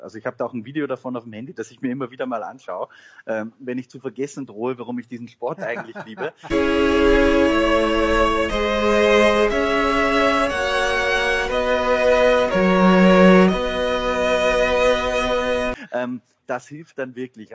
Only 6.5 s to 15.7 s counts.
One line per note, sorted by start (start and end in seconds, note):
6.50 7.49 C#4
6.50 8.50 E4
6.50 7.51 G#4
6.50 8.48 C#5
7.49 8.49 A3
7.49 8.50 C#5
8.48 9.51 G#3
8.48 10.51 G#4
8.48 9.50 C5
8.48 9.48 D#5
9.49 10.50 C#4
9.49 11.47 C#5
9.49 10.49 E5
10.49 11.49 A#3
10.49 15.74 F#4
10.49 11.49 F#5
11.47 12.49 B3
11.47 12.47 B4
11.47 12.50 D#5
12.48 13.52 F#3
12.48 13.48 A#4
12.48 13.47 C#5
13.47 15.74 B3
13.47 15.74 B4
13.47 15.72 D#5